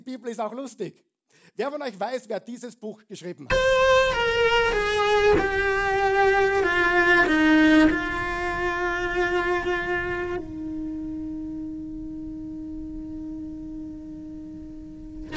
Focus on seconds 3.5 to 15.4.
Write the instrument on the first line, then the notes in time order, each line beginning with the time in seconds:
cello
3.50 C5
4.12 A#4
4.72 G#4
5.38 G4
6.63 F4
7.26 D#4
7.89 F4
10.36 D#4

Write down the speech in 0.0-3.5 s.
Bibel ist auch lustig. Wer von euch weiß, wer dieses Buch geschrieben